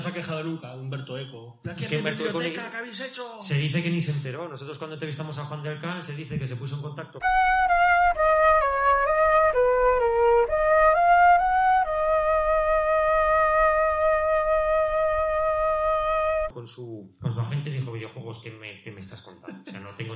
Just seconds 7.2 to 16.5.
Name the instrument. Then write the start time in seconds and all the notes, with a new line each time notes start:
flute
7.21 F#5
7.68 F5
8.15 D#5
8.60 C#5
9.05 D#5
9.53 B4
9.99 A#4
10.48 D#5
10.94 F5
11.38 F#5
11.84 D#5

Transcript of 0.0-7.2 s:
se ha quejado nunca Humberto Eco. Es que Humberto Eco ni- ¿Qué habéis hecho? se dice que ni se enteró. Nosotros cuando entrevistamos a Juan del Can se dice que se puso en contacto